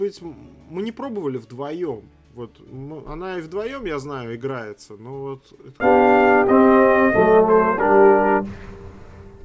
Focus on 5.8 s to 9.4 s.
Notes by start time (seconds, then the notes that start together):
5.80 B3 D4 G4 F5
6.47 C4 D#5
7.12 F#3 A3 A4
7.48 C5
7.78 G3 D4 G4 A#4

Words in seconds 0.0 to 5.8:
быть, мы не пробовали вдвоем. Вот она и вдвоем, я знаю, играется. Но вот это,